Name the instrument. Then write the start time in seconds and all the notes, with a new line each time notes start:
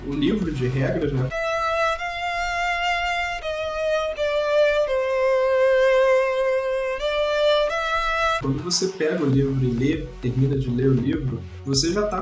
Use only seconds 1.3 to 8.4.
violin
1.30 E5
1.98 F5
3.41 D#5
4.16 D5
4.87 C5
6.99 D5
7.69 E5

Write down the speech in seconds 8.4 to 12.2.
Quando você pega o livro e lê, termina de ler o livro, você já tá